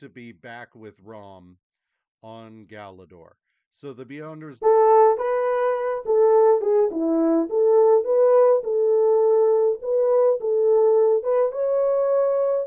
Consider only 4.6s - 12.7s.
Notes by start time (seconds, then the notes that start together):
4.62 A4
5.17 B4
6.05 A4
6.61 G#4
6.91 E4
7.49 A4
8.04 B4
8.63 A4
9.82 B4
10.40 A4
11.23 B4
11.52 C#5